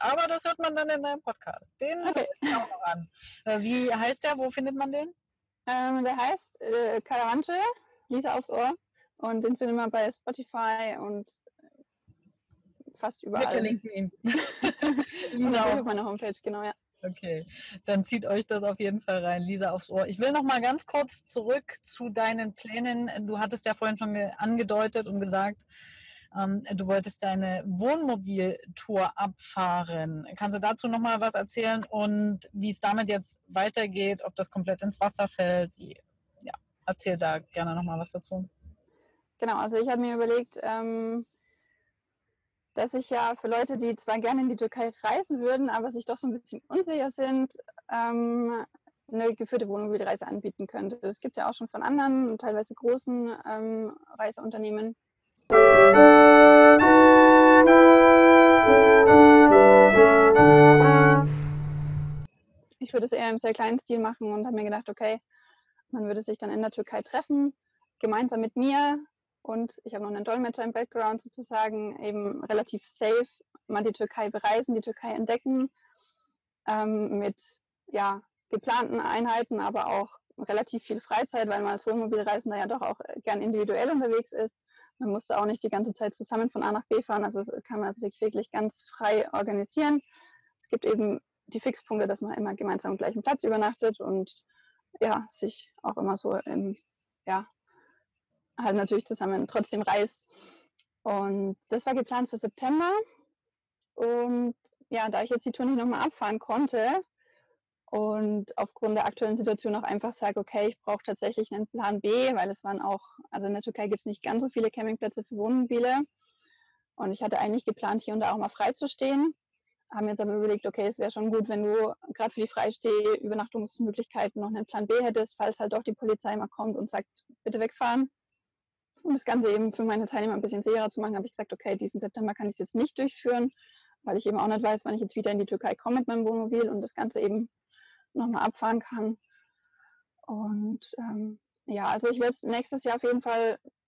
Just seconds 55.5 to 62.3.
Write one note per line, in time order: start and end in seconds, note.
55.50 55.72 A3
55.50 55.92 G4
55.50 55.94 C#5
55.50 55.94 E5
55.73 55.93 G3
55.92 56.80 D4
55.92 56.78 A4
55.92 56.81 D5
55.92 56.79 F#5
56.79 57.63 D#4
56.79 57.66 F#4
56.79 58.63 B4
56.79 57.65 A5
57.63 58.60 E4
57.63 59.06 E4
57.63 59.06 G5
58.63 59.09 C#4
58.63 59.49 A4
59.06 59.93 D4
59.06 59.49 D4
59.06 59.49 F#5
59.49 59.92 G3
59.49 59.93 B4
59.49 60.34 E5
59.93 60.37 A3
59.93 60.34 C#4
59.93 61.22 A4
60.34 61.25 D3
60.34 60.77 D4
60.34 61.20 F#5
60.82 61.26 C#4